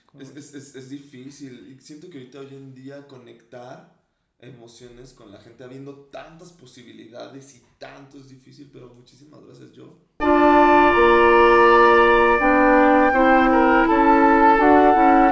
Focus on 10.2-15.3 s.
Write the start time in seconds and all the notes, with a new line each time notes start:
10.20 D4 F4 D5 A5
10.91 A#3 A#5
12.38 B3 D4 G5
13.11 C4 E4 C5
13.51 A#4
13.87 C#4 A4 A5
14.57 D4 F#4 F#5
14.93 C#4 E4